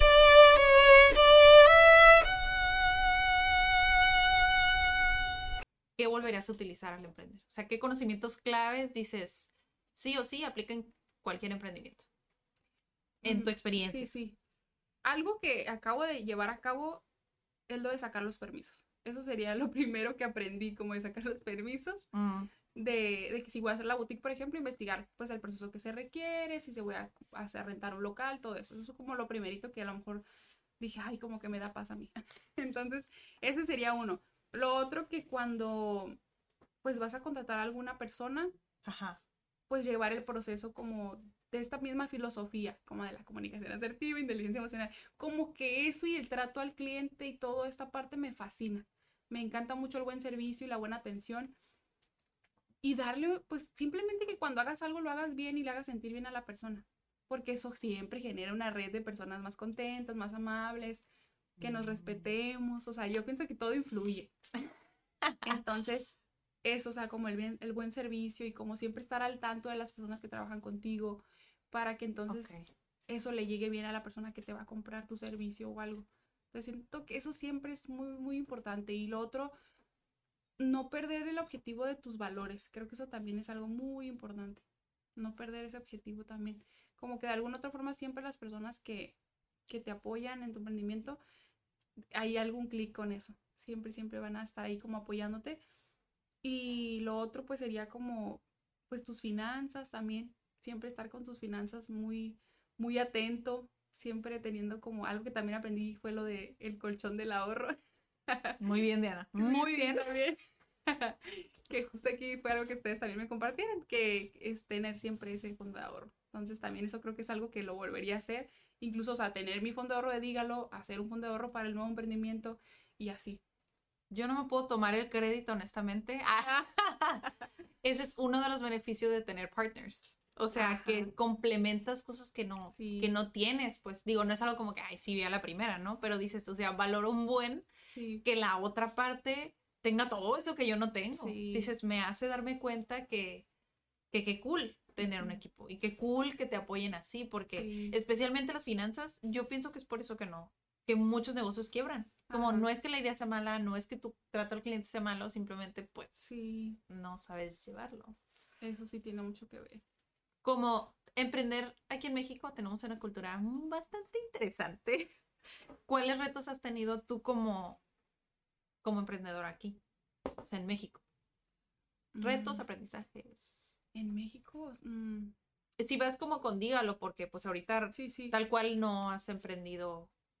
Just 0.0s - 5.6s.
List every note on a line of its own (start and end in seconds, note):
0.00 0.56 D5
0.56 1.12 C#5
1.15 1.66 D5
1.66 2.23 E5
2.24 5.61 F#5